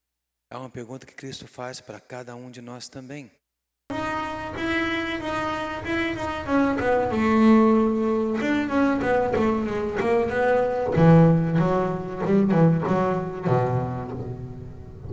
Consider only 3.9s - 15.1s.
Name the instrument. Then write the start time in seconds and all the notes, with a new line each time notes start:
double bass
3.90 D#4
4.57 E4
5.20 D#4
5.85 E4
6.16 D#4
6.46 C#4
6.79 B3
7.11 A3
8.41 D4
8.68 C#4
9.01 B3
9.35 A3
9.66 G#3
10.00 A#3
10.29 B3
10.95 E3
11.58 F#3
12.25 G3
12.51 E3
12.87 F#3
13.47 B2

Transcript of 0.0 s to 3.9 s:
É uma pergunta que Cristo faz para cada um de nós também.